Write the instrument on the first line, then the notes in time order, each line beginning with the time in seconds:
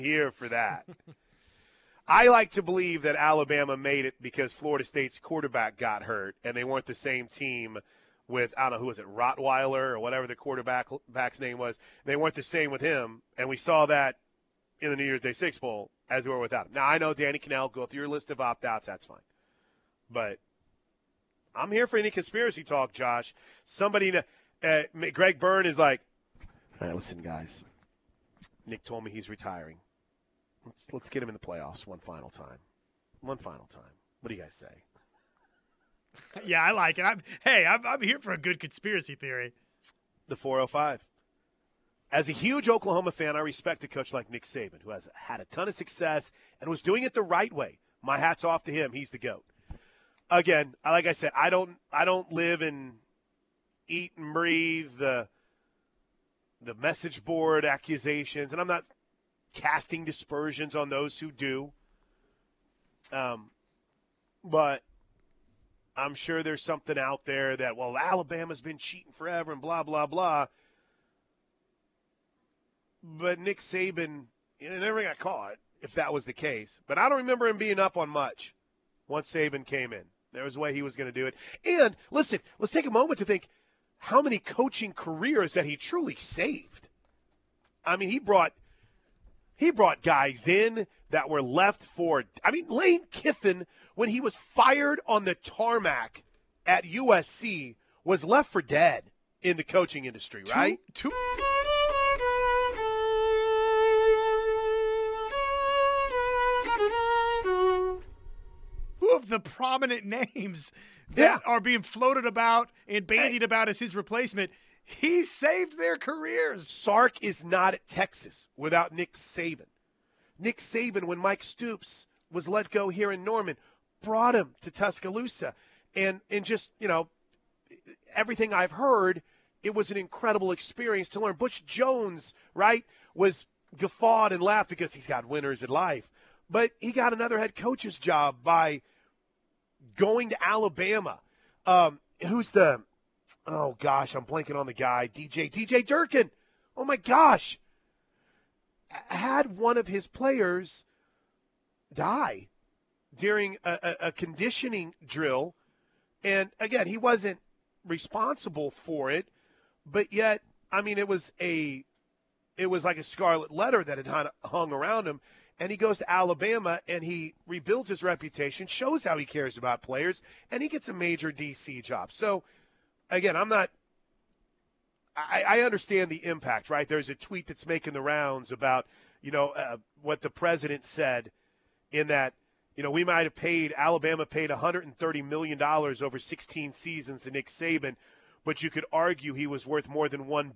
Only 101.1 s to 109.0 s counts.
violin
101.10 B4
101.39 C#5
101.64 D5
101.91 C#5
102.18 B4
102.76 A4
105.30 C#5
106.10 B4
106.66 A#4
106.78 G#4
106.90 A#4
107.43 F#4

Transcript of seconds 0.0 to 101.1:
here for that. I like to believe that Alabama made it because Florida State's quarterback got hurt, and they weren't the same team with I don't know who was it Rottweiler or whatever the quarterback back's name was. They weren't the same with him, and we saw that in the New Year's Day Six Bowl as we were without him. Now I know Danny Kanell go through your list of opt outs. That's fine, but I'm here for any conspiracy talk, Josh. Somebody, uh, Greg Byrne is like, all right, listen, guys. Nick told me he's retiring. Let's let's get him in the playoffs one final time. One final time. What do you guys say? yeah, I like it. I'm, hey, I'm, I'm here for a good conspiracy theory. The 405. As a huge Oklahoma fan, I respect a coach like Nick Saban, who has had a ton of success and was doing it the right way. My hat's off to him. He's the goat. Again, like I said, I don't I don't live and eat and breathe the the message board accusations, and I'm not casting dispersions on those who do. Um, but I'm sure there's something out there that, well, Alabama's been cheating forever and blah, blah, blah. But Nick Saban, you know, never got caught if that was the case. But I don't remember him being up on much once Saban came in. There was a way he was going to do it. And listen, let's take a moment to think how many coaching careers that he truly saved. I mean, he brought he brought guys in that were left for. I mean, Lane Kiffin, when he was fired on the tarmac at USC, was left for dead in the coaching industry, right? Two,